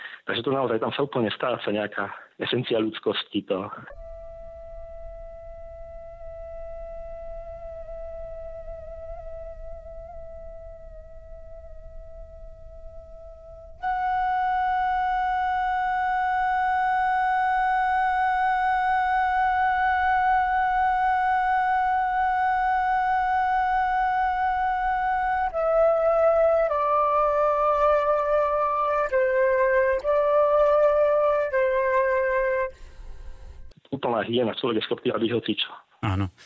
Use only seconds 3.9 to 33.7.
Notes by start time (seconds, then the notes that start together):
3.90 E5
13.79 F#5
25.51 E5
26.68 D5
29.11 C5
30.02 D5
31.51 C5